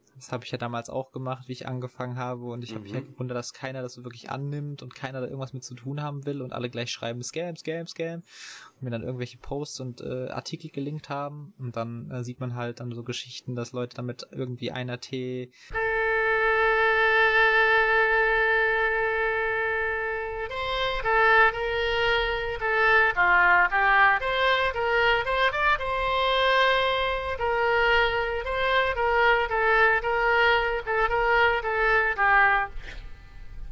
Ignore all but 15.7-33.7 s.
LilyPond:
\new Staff \with { instrumentName = "oboe" } { \time 4/4 \tempo 4 = 113 a'1~ | a'1~ | a'4 c''4 a'4 ais'4~ | ais'4 a'4 f'4 g'4 |
c''4 ais'4 c''8 d''8 c''4~ | c''2 ais'2 | c''4 ais'4 a'4 ais'4~ | ais'8 a'8 ais'4 a'4 g'4 | }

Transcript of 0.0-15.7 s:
Das habe ich ja damals auch gemacht, wie ich angefangen habe. Und ich habe mich ja gewundert, dass keiner das so wirklich annimmt und keiner da irgendwas mit zu tun haben will und alle gleich schreiben Scam, Scam, Scam und mir dann irgendwelche Posts und äh, Artikel gelinkt haben. Und dann äh, sieht man halt dann so Geschichten, dass Leute damit irgendwie einer T